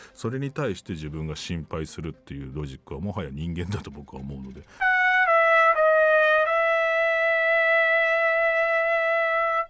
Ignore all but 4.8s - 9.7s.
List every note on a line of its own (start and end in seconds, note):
4.80 5.26 F#5
5.26 5.74 E5
5.75 6.46 D#5
6.46 9.67 E5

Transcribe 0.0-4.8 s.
それに対して自分が心配するっていうロジックはもはや人間だと僕は思うので。